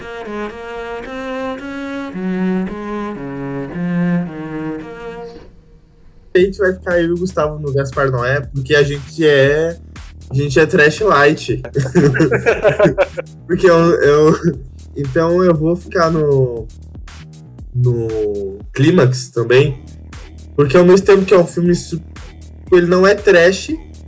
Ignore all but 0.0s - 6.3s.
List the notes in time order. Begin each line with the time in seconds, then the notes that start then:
0.00 A#3
0.25 G#3
0.49 A#3
1.05 C4
1.59 C#4
2.13 F#3
2.69 G#3
3.15 C#3
3.73 F3
4.26 D#3
4.81 A#3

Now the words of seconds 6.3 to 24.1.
a gente vai ficar eu e o Gustavo no Gaspar Noé, porque a gente é. A gente é trash light. porque eu, eu. Então eu vou ficar no. No Clímax também. Porque ao mesmo tempo que é um filme. Ele não é trash,